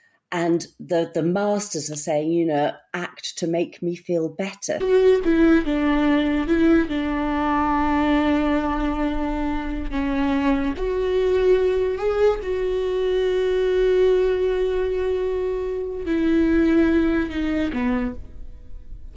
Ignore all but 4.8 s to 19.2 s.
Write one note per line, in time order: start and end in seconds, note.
4.80 5.20 F#4
5.24 5.65 E4
5.65 6.47 D4
6.47 6.89 E4
6.89 9.90 D4
9.90 10.74 C#4
10.77 11.98 F#4
11.98 12.39 G#4
12.42 16.05 F#4
16.05 17.29 E4
17.29 17.71 D#4
17.72 18.14 B3